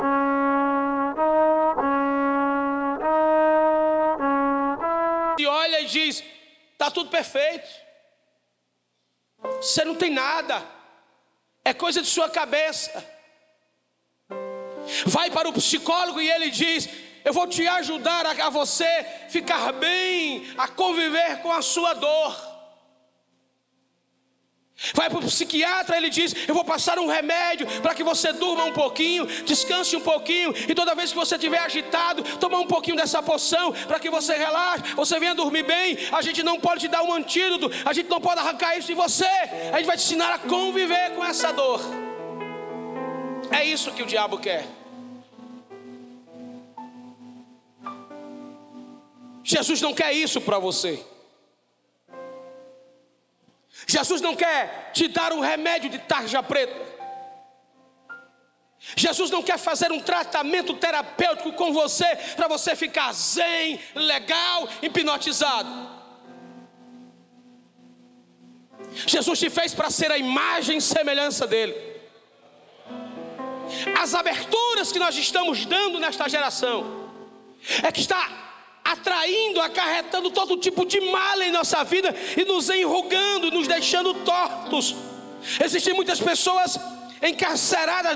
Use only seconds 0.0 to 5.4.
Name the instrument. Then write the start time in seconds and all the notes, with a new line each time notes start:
trombone
0.00 C#4
1.16 D#4
1.80 C#4
3.01 D#4
4.18 C#4
4.81 E4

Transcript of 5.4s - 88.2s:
e olha e diz: está tudo perfeito. Você não tem nada, é coisa de sua cabeça. Vai para o psicólogo e ele diz: Eu vou te ajudar a, a você ficar bem, a conviver com a sua dor. Vai para o psiquiatra, ele diz: Eu vou passar um remédio para que você durma um pouquinho, descanse um pouquinho, e toda vez que você estiver agitado, toma um pouquinho dessa poção para que você relaxe, você venha dormir bem. A gente não pode te dar um antídoto, a gente não pode arrancar isso de você, a gente vai te ensinar a conviver com essa dor. É isso que o diabo quer. Jesus não quer isso para você. Jesus não quer te dar um remédio de tarja preta. Jesus não quer fazer um tratamento terapêutico com você para você ficar zen, legal, hipnotizado. Jesus te fez para ser a imagem e semelhança dele. As aberturas que nós estamos dando nesta geração é que está atraindo, acarretando todo tipo de mal em nossa vida e nos enrugando, nos deixando tortos. Existem muitas pessoas encarceradas